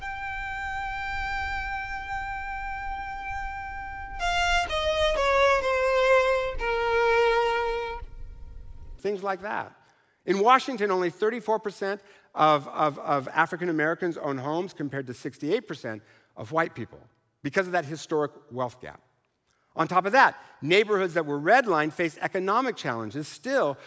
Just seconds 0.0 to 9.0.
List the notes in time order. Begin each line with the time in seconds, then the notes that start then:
0.00 G5
4.19 F5
4.69 D#5
5.16 C#5
5.61 C5
6.59 A#4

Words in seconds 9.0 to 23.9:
things like that. In Washington, only 34% of, of, of African Americans own homes compared to 68% of white people because of that historic wealth gap. On top of that, neighborhoods that were redlined face economic challenges still